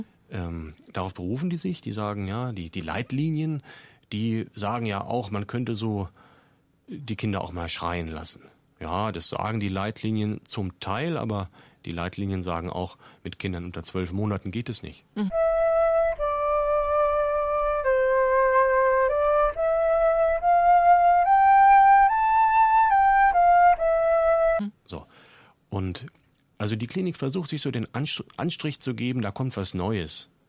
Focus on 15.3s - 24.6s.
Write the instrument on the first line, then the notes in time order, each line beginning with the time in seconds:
flute
15.30 E5
16.18 D5
17.84 C5
19.09 D5
19.55 E5
20.40 F5
21.24 G5
22.08 A5
22.90 G5
23.33 F5
23.77 E5